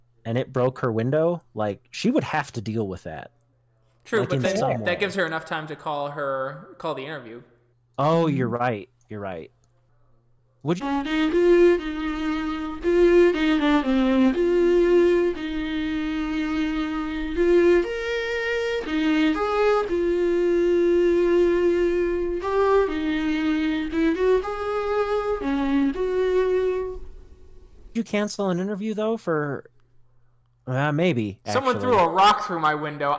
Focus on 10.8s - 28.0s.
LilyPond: \new Staff \with { instrumentName = "viola" } { \time 4/4 \tempo 4 = 119 cis'8 dis'8 f'4 dis'2 | f'4 dis'8 d'8 c'4 f'4~ | f'4 dis'2.~ | dis'4 f'4 ais'2 |
dis'4 gis'4 f'2~ | f'2. g'4 | dis'2 e'8 fis'8 gis'4~ | gis'4 cis'4 fis'2 | }